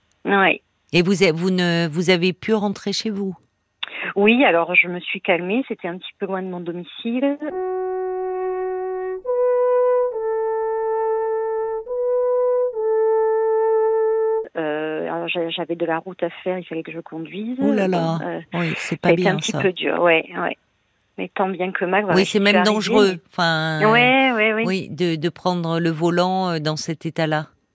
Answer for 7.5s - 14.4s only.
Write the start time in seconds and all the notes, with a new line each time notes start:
7.50 F#4
9.24 B4
10.11 A4
11.86 B4
12.73 A4